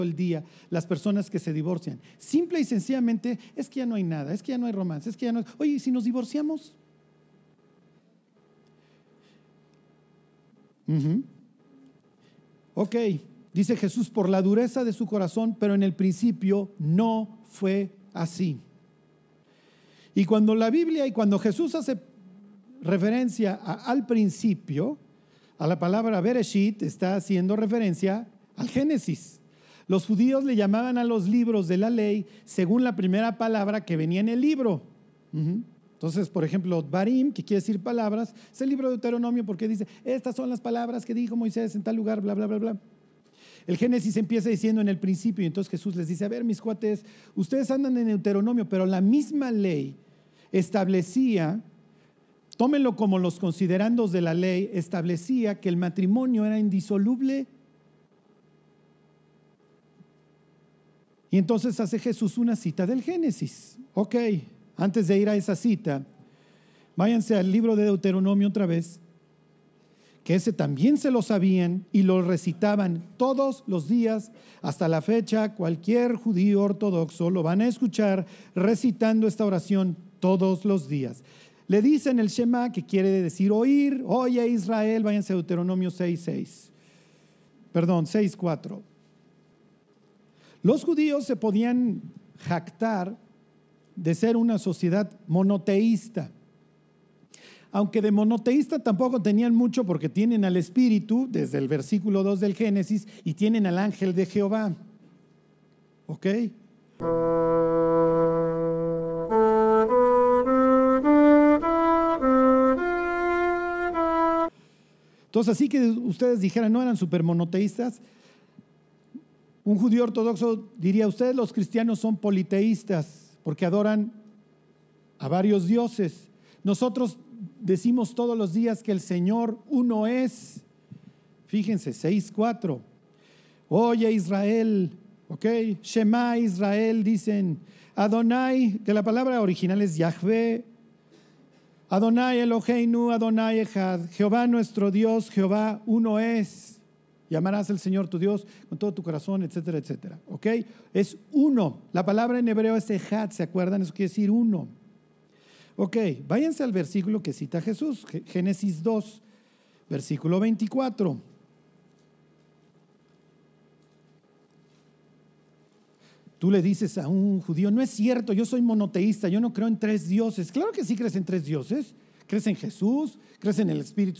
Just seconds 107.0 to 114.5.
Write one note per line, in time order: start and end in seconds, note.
107.00 109.28 E3
109.28 109.86 A3
109.87 110.44 B3
110.44 111.01 C4
111.02 111.59 D4
111.61 112.19 E4
112.19 112.76 C4
112.76 113.91 F4
113.92 114.48 E4